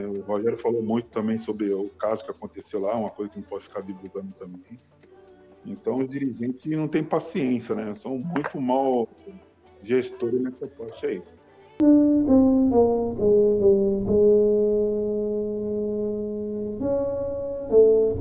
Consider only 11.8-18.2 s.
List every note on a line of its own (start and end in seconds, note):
11.80 12.25 D4
12.28 12.71 C4
12.71 13.16 A#3
13.19 13.60 G#3
13.60 14.05 G3
14.07 16.80 G#3
16.80 17.70 C#4
17.70 18.15 A3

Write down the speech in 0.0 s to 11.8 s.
O Rogério falou muito também sobre o caso que aconteceu lá, uma coisa que não pode ficar divulgando também. Então os dirigentes não têm paciência, né? São muito mal gestores nessa parte aí.